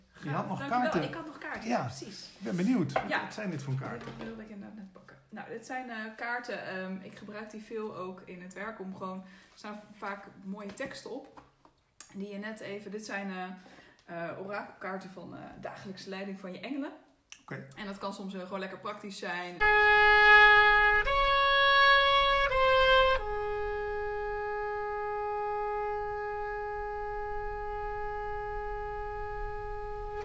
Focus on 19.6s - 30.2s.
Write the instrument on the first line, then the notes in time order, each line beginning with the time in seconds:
oboe
19.60 G#4
21.05 C#5
22.49 C5
23.18 G#4